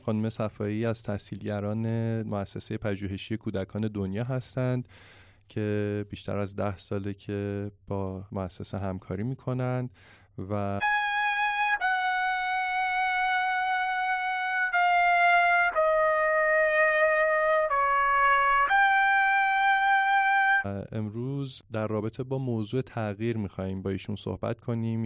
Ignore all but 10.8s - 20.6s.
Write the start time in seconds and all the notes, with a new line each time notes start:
10.80 G#5
11.80 F#5
14.72 F5
15.74 D#5
17.69 C#5
18.69 G5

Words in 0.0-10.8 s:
خانم صفایی از تحصیلگران مؤسسه پژوهشی کودکان دنیا هستند که بیشتر از ده ساله که با مؤسسه همکاری می‌کنند و